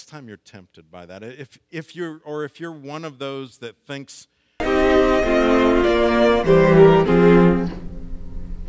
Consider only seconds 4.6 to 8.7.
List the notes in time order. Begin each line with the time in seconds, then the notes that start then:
4.60 C4 D#4 G4 D#5
5.23 A3 C4 F4
5.83 A#3 D5
6.44 E3 G3 G4 C5
6.77 A#4
7.05 F3 C4 F4 G#4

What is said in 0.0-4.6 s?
time you're tempted by that, if, if you're, or if you're one of those that thinks